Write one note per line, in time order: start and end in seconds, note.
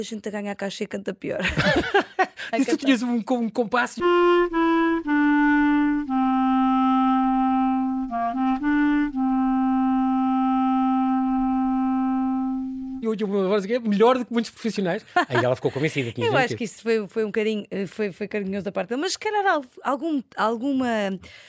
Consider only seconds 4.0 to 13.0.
4.00 4.48 F4
4.50 5.01 E4
5.04 6.05 D4
6.05 8.09 C4
8.09 8.33 A#3
8.33 8.58 C4
8.59 9.10 D4
9.10 13.02 C4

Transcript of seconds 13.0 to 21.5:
e uma voz melhor do que muitos profissionais. Aí ela ficou convencida. Eu acho que isso foi, foi um carinho, foi, foi carinhoso da parte dele, mas se calhar algum, alguma